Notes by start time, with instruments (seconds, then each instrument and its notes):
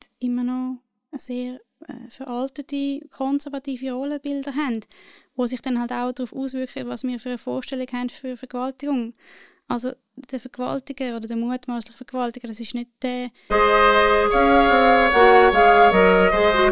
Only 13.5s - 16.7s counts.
13.50 bassoon G#3, clarinet G#4, oboe C5, flute D#5
14.29 bassoon C#4, oboe C#5, flute F5
14.69 bassoon C4
15.10 bassoon A#3, clarinet F#4, flute F#5
15.52 bassoon G#3, clarinet G#4, flute F5
15.91 bassoon F#3, clarinet A#4, flute D#5
16.31 bassoon G#3, clarinet G#4, oboe C5
16.53 clarinet F#4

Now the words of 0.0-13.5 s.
immer noch sehr veraltete, konservative Rollenbilder haben, wo sich dann halt auch darauf auswirken, was wir für eine Vorstellung haben für Vergewaltigung. Also der Vergewaltiger oder der mutmaßliche Vergewaltiger, das ist nicht der,